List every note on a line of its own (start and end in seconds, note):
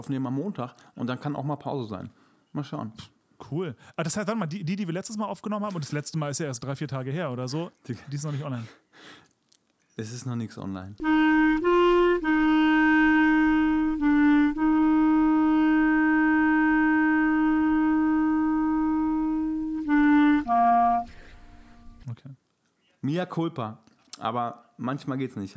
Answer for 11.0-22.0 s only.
11.00 11.59 D#4
11.61 12.20 F4
12.21 13.97 D#4
13.97 14.53 D4
14.53 19.83 D#4
19.84 20.43 D4
20.45 21.03 A#3